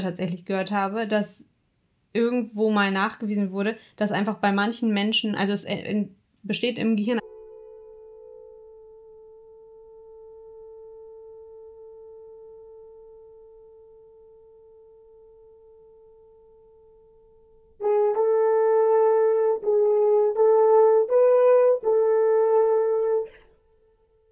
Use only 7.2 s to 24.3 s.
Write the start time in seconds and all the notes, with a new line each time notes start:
7.20 A4
17.80 G#4
18.15 A4
19.62 G#4
20.35 A4
21.08 B4
21.83 A4